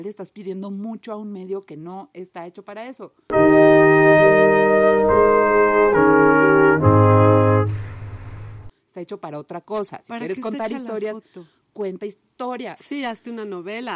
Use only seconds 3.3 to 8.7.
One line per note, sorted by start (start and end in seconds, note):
3.30 4.18 D#3
3.30 5.91 D#4
3.30 4.18 G4
3.30 5.05 D#5
4.18 5.05 G3
4.18 5.48 A#4
5.08 5.93 G#3
5.08 5.93 C5
5.48 6.35 G#4
5.93 6.80 D#3
5.93 6.79 C#4
5.93 6.80 A#4
6.39 6.77 G4
6.77 7.70 G#2
6.77 7.66 C4
6.77 7.64 D#4
6.77 7.69 G#4